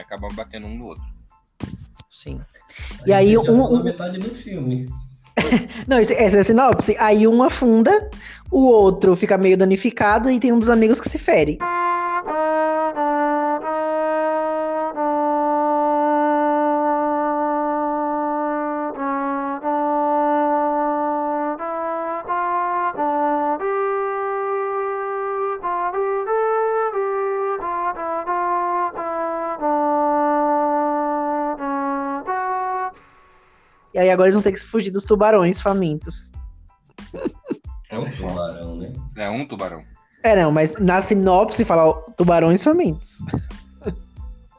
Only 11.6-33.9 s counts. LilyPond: \new Staff \with { instrumentName = "trombone" } { \time 4/4 \tempo 4 = 90 f'4 dis'4 d'4 dis'4~ | dis'4 d'2.~ | d'2. cis'4 | d'2. e'4 |
f'4 d'4 g'2~ | g'4 f'8 g'8 a'4 g'4 | f'8 e'8 f'4 e'4 d'4~ | d'2 cis'4 fis'4 | }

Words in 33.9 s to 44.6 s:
Aí agora eles vão ter que fugir dos tubarões famintos. É um tubarão, né? É um tubarão. É, não, mas na sinopse fala ó, tubarões famintos.